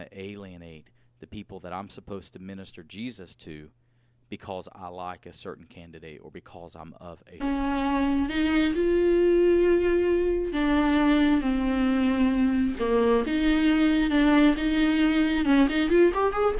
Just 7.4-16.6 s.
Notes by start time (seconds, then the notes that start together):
7.40 C#4
8.29 D#4
8.74 F4
10.52 D4
11.41 C4
12.79 A#3
13.26 D#4
14.10 D4
14.56 D#4
15.45 C#4
15.69 D#4
15.89 F4
16.13 G4
16.32 G#4